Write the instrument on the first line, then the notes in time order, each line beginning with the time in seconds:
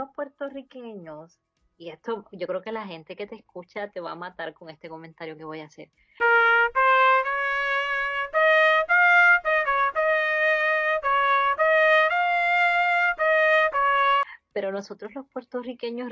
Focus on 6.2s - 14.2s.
trumpet
6.20 A#4
6.75 C5
7.24 C#5
8.33 D#5
8.88 F5
9.44 D#5
9.65 C#5
9.95 D#5
11.02 C#5
11.58 D#5
12.09 F5
13.18 D#5
13.72 C#5